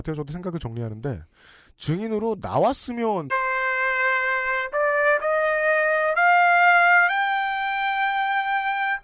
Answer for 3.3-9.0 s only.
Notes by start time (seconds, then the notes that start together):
3.30 C5
4.72 D5
5.20 D#5
6.15 F5
7.08 G5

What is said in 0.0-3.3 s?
같아요. 저도 생각을 정리하는데 증인으로 나왔으면